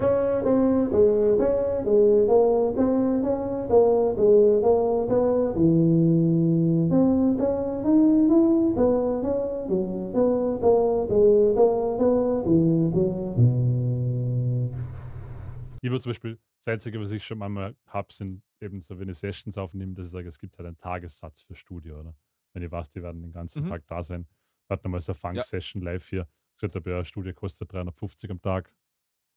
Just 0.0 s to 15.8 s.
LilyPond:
\new Staff \with { instrumentName = "tuba" } { \time 4/4 \tempo 4 = 130 cis'4 c'4 gis4 cis'4 | gis4 ais4 c'4 cis'4 | ais4 gis4 ais4 b4 | e2. c'4 |
cis'4 dis'4 e'4 b4 | cis'4 fis4 b4 ais4 | gis4 ais4 b4 e4 | fis4 b,2. | }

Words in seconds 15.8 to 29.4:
ich würde zum Beispiel, das Einzige, was ich schon einmal habe, sind eben so, wenn ich Sessions aufnehme, dass ich sage, es gibt halt einen Tagessatz für Studio, oder? Wenn ich weiß, die werden den ganzen Mhm. Tag da sein. Wir hatten einmal so eine Funk-Session live hier. Gesagt habe, ja, Studio kostet 350 am Tag.